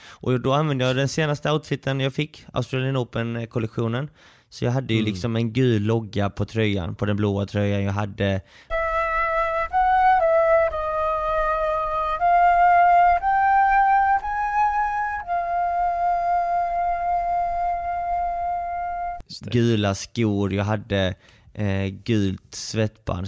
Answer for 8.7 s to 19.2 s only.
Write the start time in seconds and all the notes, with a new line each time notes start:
8.70 E5
9.70 F#5
10.20 E5
10.70 D#5
12.19 F5
13.20 G5
14.21 G#5
15.21 F5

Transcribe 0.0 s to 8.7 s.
Och då använde jag den senaste outfiten jag fick, Australian Open-kollektionen. Så jag hade ju Mm. liksom en gul logga på tröjan, på den blåa tröjan. Jag hade